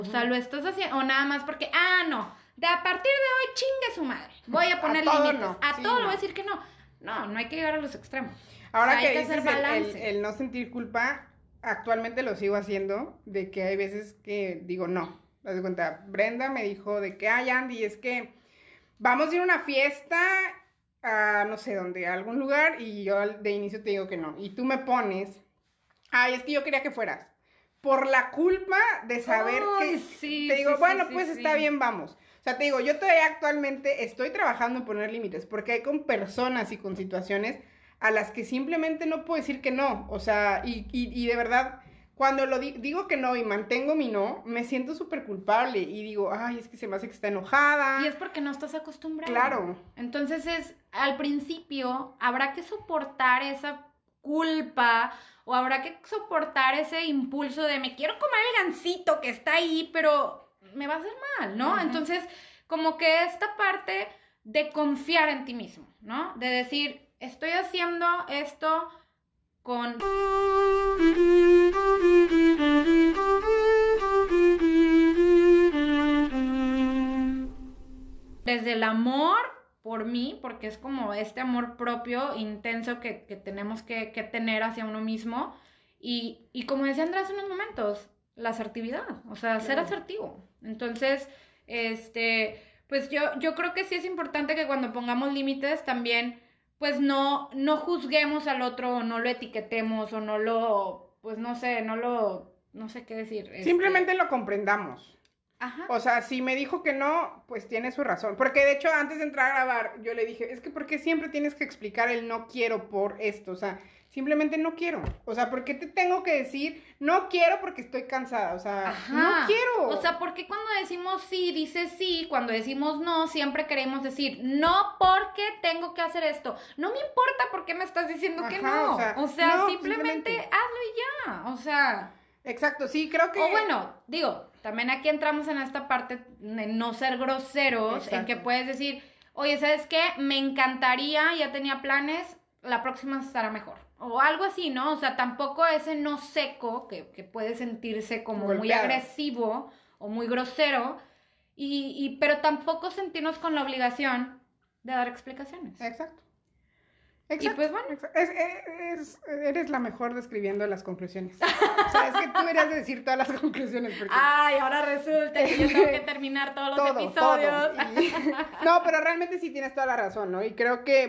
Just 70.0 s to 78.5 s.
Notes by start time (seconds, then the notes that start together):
70.00 G4
70.99 E4
71.15 F4
71.73 G4
72.00 F4
72.29 E4
72.57 D4
72.84 E4
73.15 G4
73.42 A4
73.99 G4
74.30 F4
74.59 E4
75.15 F4
75.71 D4
76.30 C4